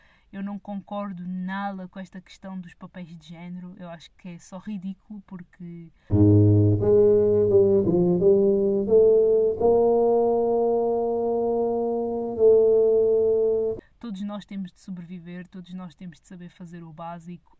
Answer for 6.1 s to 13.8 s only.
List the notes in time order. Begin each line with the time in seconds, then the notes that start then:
6.10 G#2
6.80 G#3
7.49 G3
7.85 F3
8.19 G3
8.87 A3
9.59 A#3
12.37 A3